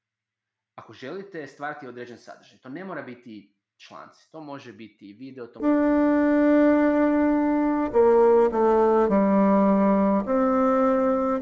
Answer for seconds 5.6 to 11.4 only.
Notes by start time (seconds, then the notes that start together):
5.60 D4
7.92 A#3
8.51 A3
9.08 G3
10.25 C4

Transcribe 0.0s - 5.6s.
Ako želite stvarati određen sadržaj, to ne mora biti članci, to može biti video, to